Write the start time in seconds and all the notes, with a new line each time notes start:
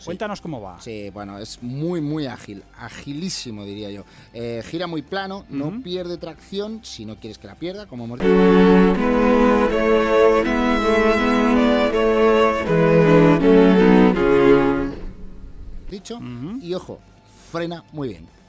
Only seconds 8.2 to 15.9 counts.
8.20 F#3 C#4 F#4 A4
8.95 G#3 B3 E4 B4
9.68 A3 C#5
10.43 G#3 B3 E5
10.82 A3
11.18 B3
11.55 D5
11.90 A3 C#5
12.65 E3 G#3 B4
13.02 D4
13.39 F#3 A3 C#4 A4
13.78 B3 D#4
14.13 C#3 C#4 F4 G#4